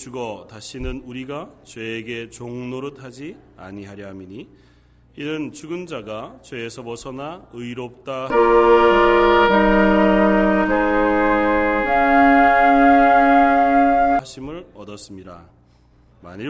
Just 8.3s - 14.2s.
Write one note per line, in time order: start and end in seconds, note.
8.30 8.90 A#3
8.30 9.48 F4
8.30 10.65 A#4
8.30 9.48 D5
8.90 9.48 G#3
9.48 10.66 G3
9.48 11.84 D#4
9.48 10.67 D#5
10.67 11.82 G#3
10.67 14.19 G#4
10.67 11.86 C5
11.82 14.18 C#4
11.82 14.19 C#4
11.82 14.19 F5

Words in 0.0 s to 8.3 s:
죽어 다시는 우리가 죄에게 종노릇하지 아니하려 함이니 이는 죽은 자가 죄에서 벗어나 의롭다